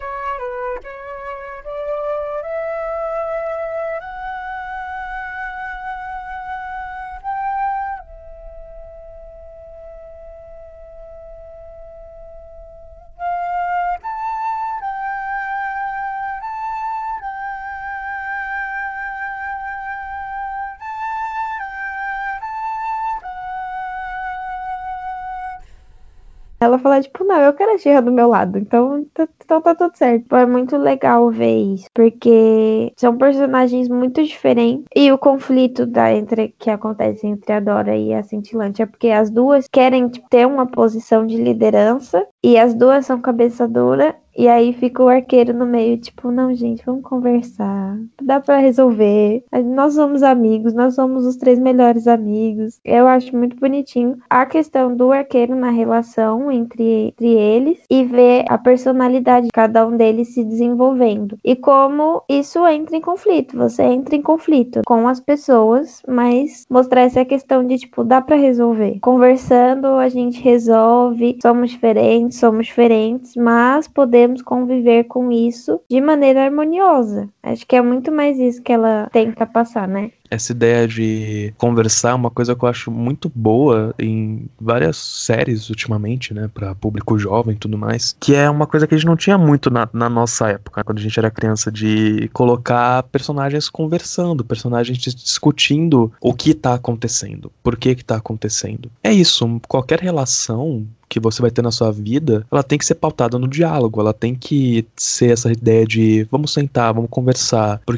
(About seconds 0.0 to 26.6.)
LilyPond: \new Staff \with { instrumentName = "flute" } { \time 4/4 \tempo 4 = 75 cis''8 b'8 cis''4 d''4 e''4~ | e''4 fis''2.~ | fis''4 g''4 e''2~ | e''1~ |
e''8 f''4 a''4 g''4.~ | g''8 a''4 g''2~ g''8~ | g''2 a''4 g''4 | a''4 fis''2. | }